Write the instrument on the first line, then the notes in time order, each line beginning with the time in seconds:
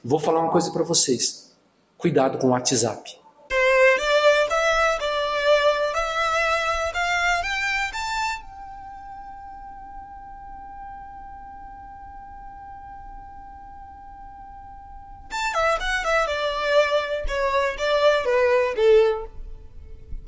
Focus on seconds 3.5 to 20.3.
violin
3.50 C5
3.98 D5
4.50 E5
5.00 D5
5.94 E5
6.93 F5
7.42 G5
7.92 A5
8.41 G5
15.31 A5
15.54 E5
15.80 F#5
16.04 E5
16.26 D5
17.27 C#5
17.78 D5
18.25 B4
18.76 A4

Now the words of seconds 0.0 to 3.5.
Vou falar uma coisa para vocês. Cuidado com o WhatsApp.